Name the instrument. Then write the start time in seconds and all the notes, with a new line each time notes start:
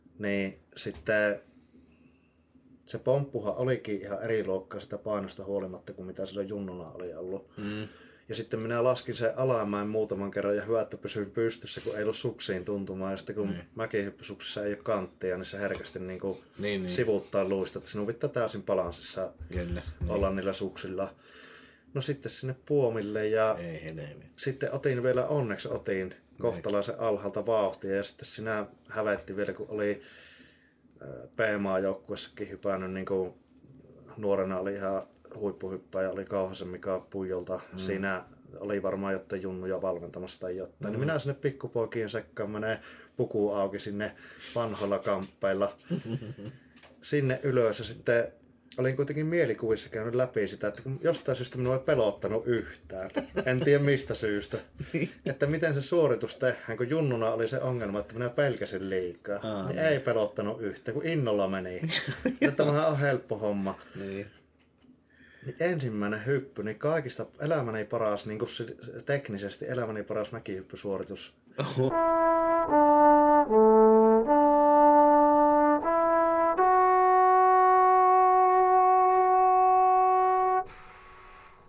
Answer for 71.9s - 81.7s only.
trombone
71.90 E4
72.69 D4
73.47 A3
74.25 D4
75.83 E4
76.57 F#4